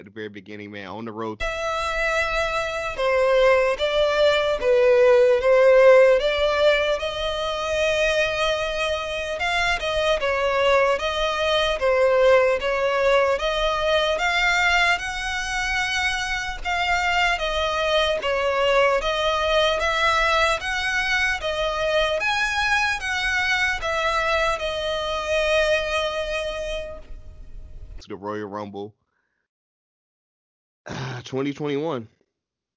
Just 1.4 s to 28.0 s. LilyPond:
\new Staff \with { instrumentName = "violin" } { \time 4/4 \tempo 4 = 75 e''2 c''4 d''4 | b'4 c''4 d''4 dis''4~ | dis''2 f''8 dis''8 cis''4 | dis''4 c''4 cis''4 dis''4 |
f''4 fis''2 f''4 | dis''4 cis''4 dis''4 e''4 | fis''4 dis''4 gis''4 fis''4 | e''4 dis''2. | }